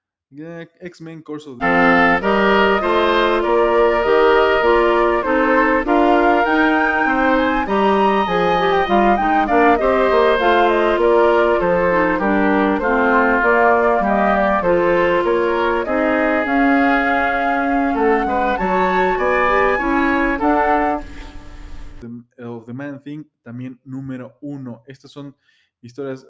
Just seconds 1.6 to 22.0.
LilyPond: <<
  \new Staff \with { instrumentName = "flute" } { \time 4/4 \tempo 4 = 99 f''4 dis''2 d''4 | dis''4 d''4 c''4 f''4 | g''4. gis''8 ais''4 gis''8. g''16 | f''8 g''8 f''8 dis''4 f''8 dis''8 d''8~ |
d''8 c''4 ais'4 c''4 d''8~ | d''8 dis''8 d''8 c''4 cis''4 dis''8~ | dis''8 f''2~ f''8 fis''4 | a''4 gis''2 fis''4 | }
  \new Staff \with { instrumentName = "oboe" } { \time 4/4 a'4 ais'4 c''4 ais'4~ | ais'2 a'4 ais'4~ | ais'4 c''4 dis''2~ | dis''4 d''8 c''2 ais'8~ |
ais'8 a'4 g'4 f'4.~ | f'8 g'4 a'4 ais'4 gis'8~ | gis'2. a'8 b'8 | cis''4 d''4 cis''4 a'4 | }
  \new Staff \with { instrumentName = "clarinet" } { \time 4/4 c'4 g'4 f'2 | g'4 f'4 dis'4 f'4 | dis'2 g'4 gis'8 g'8 | f'8 dis'8 d'8 g'4 f'4.~ |
f'4 dis'8 d'4 c'4 ais8~ | ais4. f'2 dis'8~ | dis'8 cis'2.~ cis'8 | fis'4. g'8 e'4 d'4 | }
  \new Staff \with { instrumentName = "bassoon" } { \time 4/4 f4 g4 a4 ais4 | dis4 ais4 c'4 d'4 | dis'4 c'4 g4 f4 | g8 gis8 ais8 c'8 ais8 a4 ais8~ |
ais8 f4 g4 a4 ais8~ | ais8 g4 f4 ais4 c'8~ | c'8 cis'2~ cis'8 a8 gis8 | fis4 b4 cis'4 d'4 | }
>>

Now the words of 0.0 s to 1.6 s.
Eh, X-Men Course of